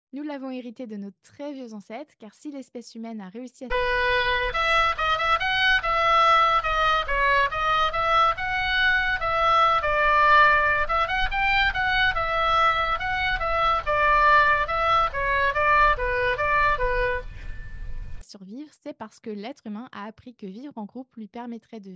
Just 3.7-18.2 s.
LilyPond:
\new Staff \with { instrumentName = "oboe" } { \time 4/4 \tempo 4 = 142 b'2 e''4 dis''8 e''8 | fis''4 e''2 dis''4 | cis''4 dis''4 e''4 fis''4~ | fis''4 e''4. d''4.~ |
d''4 e''8 fis''8 g''4 fis''4 | e''2 fis''4 e''4 | d''2 e''4 cis''4 | d''4 b'4 d''4 b'4 | }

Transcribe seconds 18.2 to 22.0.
survivre, c'est parce que l'être humain a appris que vivre en groupe lui permettrait de